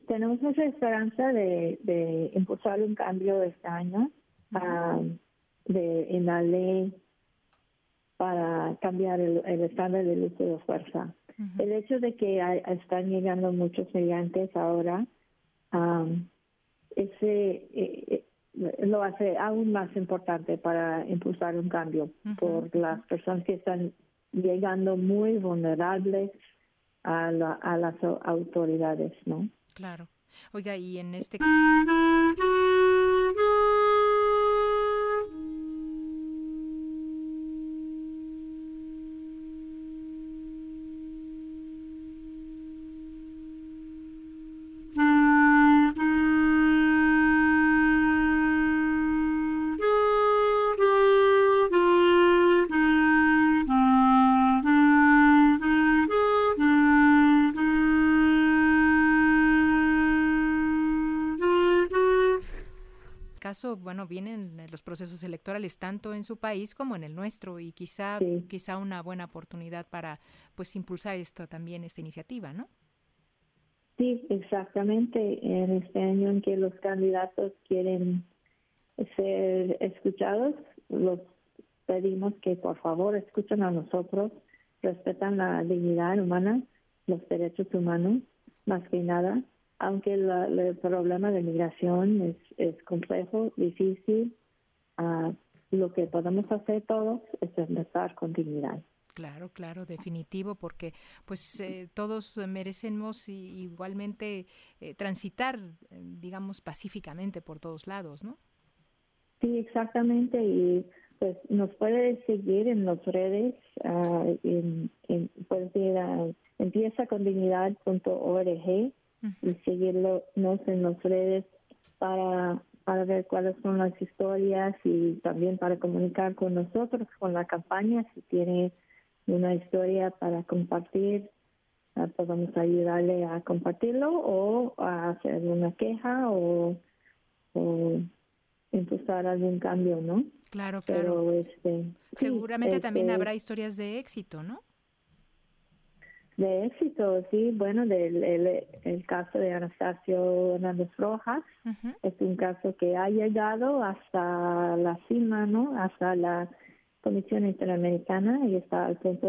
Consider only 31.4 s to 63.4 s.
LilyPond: \new Staff \with { instrumentName = "clarinet" } { \time 4/4 \tempo 4 = 62 dis'8 e'8 fis'4 gis'2 | dis'1~ | dis'1~ | dis'2 d'4 dis'4~ |
dis'2. gis'4 | g'4 f'4 dis'4 c'4 | d'4 dis'8 gis'8 d'4 dis'4~ | dis'2. f'8 fis'8 | }